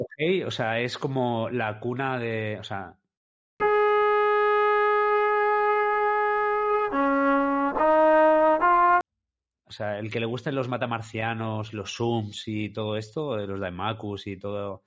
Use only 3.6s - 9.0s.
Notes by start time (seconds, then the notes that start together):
3.60 G#4
6.91 C#4
7.79 D#4
8.60 F4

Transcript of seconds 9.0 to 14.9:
o sea, el que le gusten los matamarcianos, los Zooms y todo esto, eh, los Daimakus y todo.